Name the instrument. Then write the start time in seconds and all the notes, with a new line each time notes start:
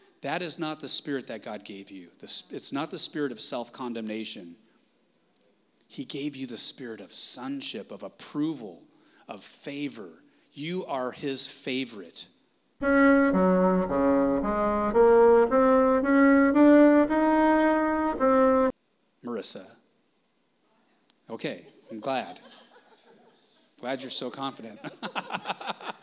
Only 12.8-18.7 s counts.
bassoon
12.81 C#4
13.32 F#3
13.88 C#3
14.42 G#3
14.93 A#3
15.49 C4
16.02 C#4
16.53 D4
17.09 D#4
18.19 C4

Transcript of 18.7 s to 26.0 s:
Marissa. Okay, I'm glad. Glad you're so confident.